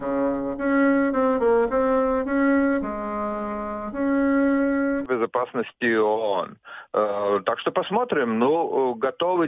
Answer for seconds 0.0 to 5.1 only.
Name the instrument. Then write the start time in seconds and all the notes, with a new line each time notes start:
bassoon
0.00 C#3
0.58 C#4
1.12 C4
1.39 A#3
1.70 C4
2.25 C#4
2.81 G#3
3.92 C#4